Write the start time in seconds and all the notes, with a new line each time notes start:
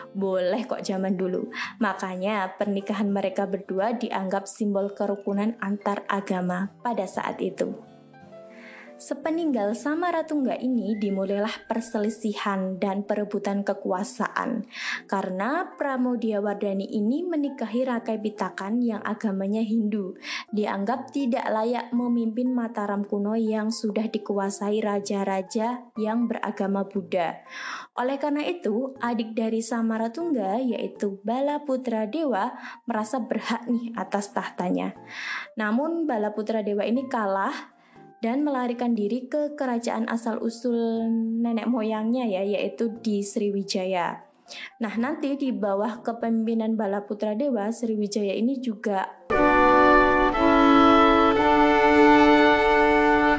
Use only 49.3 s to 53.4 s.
49.30 B3 D4 F#4 D5
50.32 C#4 E4 A4 E5
51.33 D4 F#5